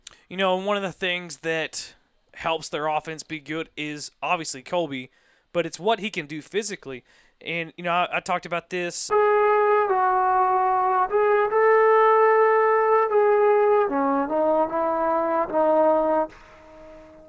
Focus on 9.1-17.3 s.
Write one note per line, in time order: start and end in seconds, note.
9.10 9.89 G#4
9.89 11.09 F#4
11.09 11.49 G#4
11.50 13.09 A4
13.09 13.88 G#4
13.88 14.28 C#4
14.28 14.68 D#4
14.68 15.48 E4
15.49 16.29 D#4